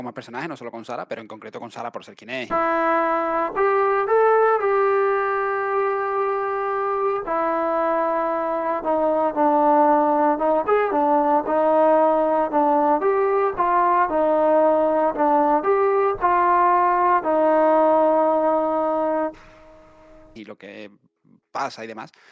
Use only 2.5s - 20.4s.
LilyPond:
\new Staff \with { instrumentName = "trombone" } { \time 4/4 \tempo 4 = 114 e'2 g'4 a'4 | g'1~ | g'4 e'2. | dis'4 d'2 dis'8 gis'8 |
d'4 dis'2 d'4 | g'4 f'4 dis'2 | d'4 g'4 f'2 | dis'1 | }